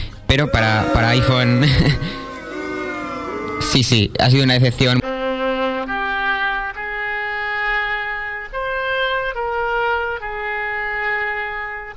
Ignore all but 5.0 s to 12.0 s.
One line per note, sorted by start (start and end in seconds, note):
5.02 5.86 C4
5.86 6.73 G4
6.75 8.49 G#4
8.52 9.34 C5
9.34 10.20 A#4
10.20 11.94 G#4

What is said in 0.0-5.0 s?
pero para, para iPhone... Sí, sí, ha sido una decepción.